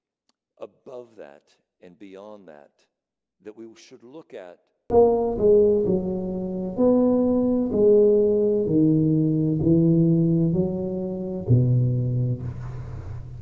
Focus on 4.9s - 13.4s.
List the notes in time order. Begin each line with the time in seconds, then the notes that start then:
4.90 A#3
5.38 G#3
5.85 F#3
6.76 B3
7.72 G#3
8.65 D#3
9.61 E3
10.52 F#3
11.48 B2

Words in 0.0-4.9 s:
above that and beyond that that we should look at